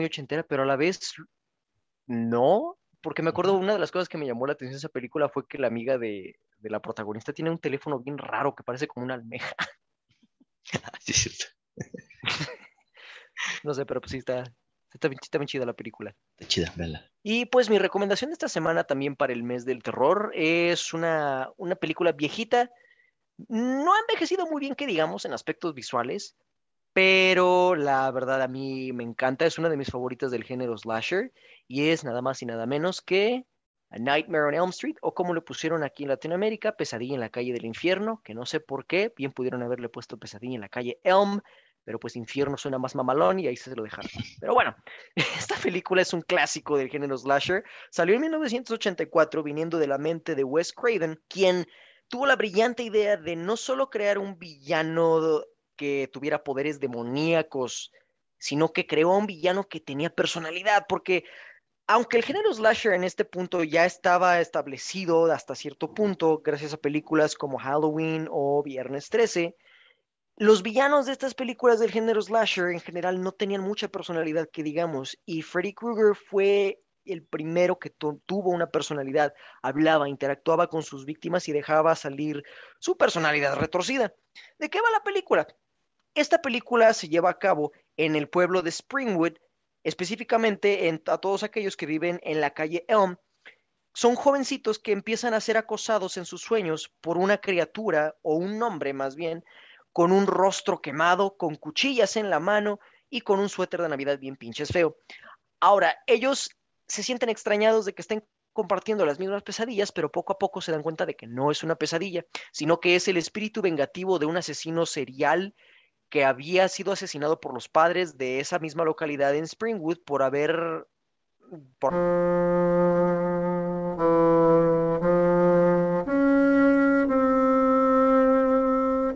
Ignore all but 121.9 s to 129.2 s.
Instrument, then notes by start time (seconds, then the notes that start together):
bassoon
121.90 F3
123.96 E3
125.00 F3
126.05 C#4
127.07 C4